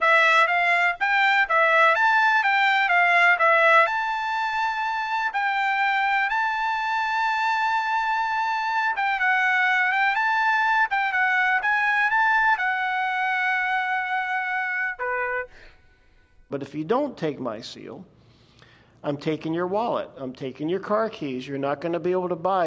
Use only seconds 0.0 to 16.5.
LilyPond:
\new Staff \with { instrumentName = "trumpet" } { \time 4/4 \tempo 4 = 124 e''4 f''4 g''4 e''4 | a''4 g''4 f''4 e''4 | a''2. g''4~ | g''4 a''2.~ |
a''2~ a''8 g''8 fis''4~ | fis''8 g''8 a''4. g''8 fis''4 | gis''4 a''4 fis''2~ | fis''2. b'4 | }